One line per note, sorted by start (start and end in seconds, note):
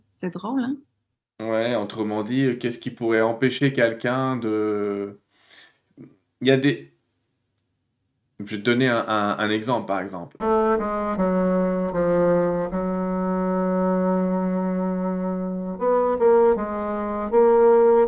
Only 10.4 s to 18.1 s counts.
10.40 10.78 A3
10.78 11.16 G#3
11.16 11.92 F#3
11.92 12.69 F3
12.70 15.78 F#3
15.78 16.17 B3
16.18 16.55 A#3
16.55 17.31 G#3
17.31 18.07 A#3